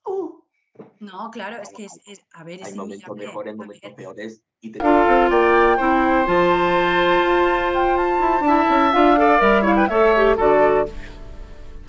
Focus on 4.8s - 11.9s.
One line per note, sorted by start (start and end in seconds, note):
4.80 5.06 D4
4.80 5.78 F4
4.80 5.29 A4
4.80 5.28 F5
5.07 5.30 C4
5.29 5.78 A#3
5.29 5.76 D5
5.29 6.26 G5
5.76 6.27 C4
5.76 6.25 E4
5.76 8.43 C5
6.25 7.21 F3
6.25 8.43 F4
6.25 7.71 A5
7.21 8.18 F4
7.74 7.97 G5
7.97 8.92 A5
8.19 8.40 E4
8.40 8.64 D4
8.46 8.92 E4
8.46 9.19 E5
8.69 8.93 C#4
8.92 9.40 D4
8.92 9.16 F4
8.92 9.40 F5
9.16 9.38 A4
9.16 9.61 D5
9.38 9.88 G3
9.38 9.62 A#4
9.38 9.65 E5
9.61 9.87 E4
9.61 9.73 C#5
9.61 9.75 F5
9.75 9.88 B4
9.75 9.87 G5
9.87 10.37 A3
9.87 10.14 A4
9.87 10.36 C#5
9.87 10.36 E5
10.16 10.37 G4
10.36 10.87 D3
10.36 10.85 F#4
10.36 10.84 A4
10.36 10.88 D5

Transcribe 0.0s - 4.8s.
"Uh". No, claro, es que es, es- a ver, hay momentos mejores, momentos peores, y te